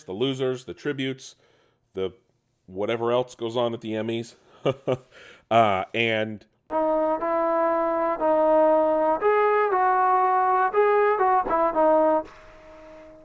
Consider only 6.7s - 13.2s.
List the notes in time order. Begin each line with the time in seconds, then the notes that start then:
6.70 D#4
7.20 E4
8.19 D#4
9.20 G#4
9.71 F#4
10.72 G#4
11.18 F#4
11.49 E4
11.73 D#4